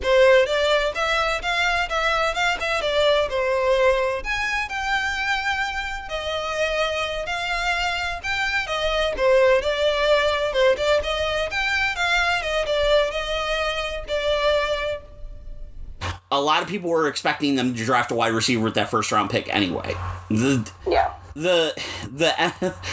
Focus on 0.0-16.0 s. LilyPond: \new Staff \with { instrumentName = "violin" } { \time 4/4 \tempo 4 = 128 c''4 d''4 e''4 f''4 | e''4 f''8 e''8 d''4 c''4~ | c''4 gis''4 g''2~ | g''4 dis''2~ dis''8 f''8~ |
f''4. g''4 dis''4 c''8~ | c''8 d''2 c''8 d''8 dis''8~ | dis''8 g''4 f''4 dis''8 d''4 | dis''2 d''2 | }